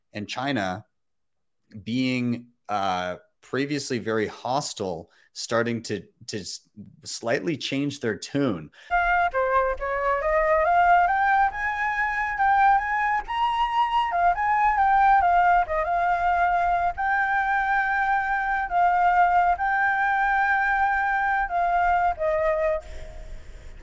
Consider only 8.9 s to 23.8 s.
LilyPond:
\new Staff \with { instrumentName = "flute" } { \time 4/4 \tempo 4 = 138 f''4 c''4 cis''4 dis''4 | f''4 g''4 gis''2 | g''4 gis''4 ais''2 | f''8 gis''4 g''4 f''4 dis''8 |
f''2~ f''8 g''4.~ | g''2~ g''8 f''4.~ | f''8 g''2.~ g''8~ | g''4 f''4. dis''4. | }